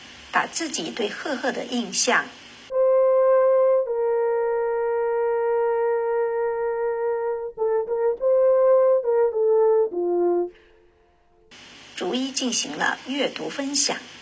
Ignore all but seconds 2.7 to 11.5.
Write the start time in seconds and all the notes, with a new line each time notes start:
2.70 C5
3.86 A#4
7.57 A4
7.87 A#4
8.20 C5
9.03 A#4
9.32 A4
9.91 F4